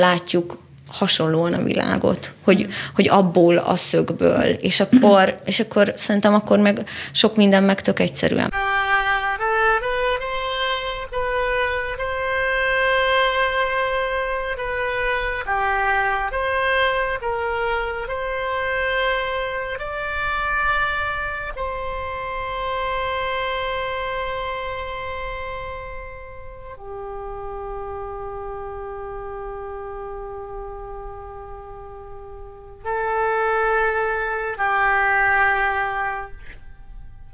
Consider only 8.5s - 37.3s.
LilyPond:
\new Staff \with { instrumentName = "oboe" } { \time 4/4 \tempo 4 = 69 g'4 a'8 b'8 c''4 b'4 | c''2. b'4 | g'4 c''4 ais'4 c''4~ | c''4 d''2 c''4~ |
c''1~ | c''4 g'2.~ | g'1 | a'2 g'2 | }